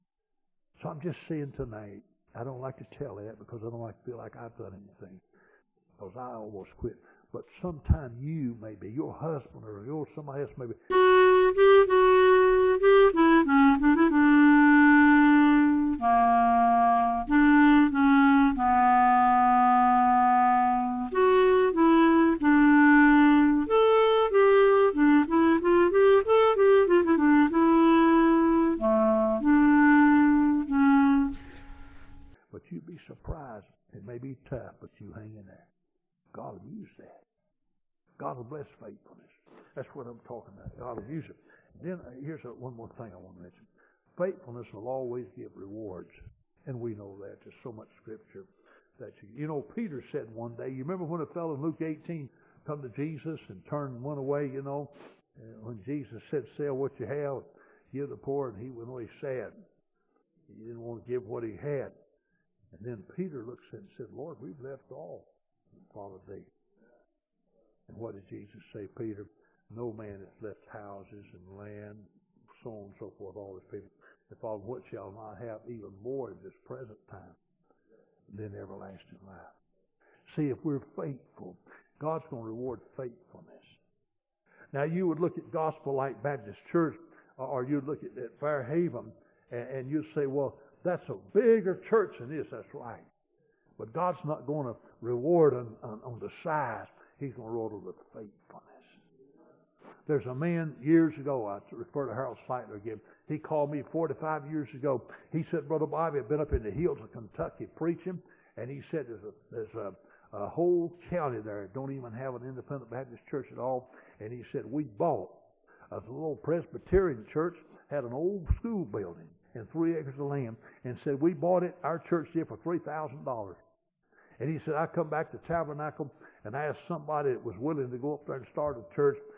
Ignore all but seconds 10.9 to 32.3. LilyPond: \new Staff \with { instrumentName = "clarinet" } { \time 4/4 \tempo 4 = 94 fis'4 g'8 fis'4. g'8 e'8 | cis'8 d'16 e'16 d'2. | ais2 d'4 cis'4 | b1 |
fis'4 e'4 d'2 | a'4 g'4 d'8 e'8 f'8 g'8 | a'8 g'8 f'16 e'16 d'8 e'2 | a4 d'2 cis'4 | }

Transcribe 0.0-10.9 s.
So I'm just saying tonight, I don't like to tell that because I don't like to feel like I've done anything. Because I almost quit. But sometime you may be, your husband or your somebody else may be,